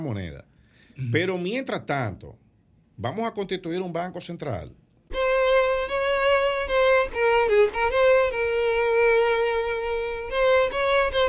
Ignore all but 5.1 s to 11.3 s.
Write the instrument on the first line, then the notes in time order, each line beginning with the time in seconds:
violin
5.13 C5
5.88 C#5
6.67 C5
7.14 A#4
7.49 G#4
7.73 A#4
7.90 C5
8.30 A#4
10.30 C5
10.71 C#5
11.12 C5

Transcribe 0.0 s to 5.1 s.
moneda. Pero mientras tanto, vamos a constituir un banco central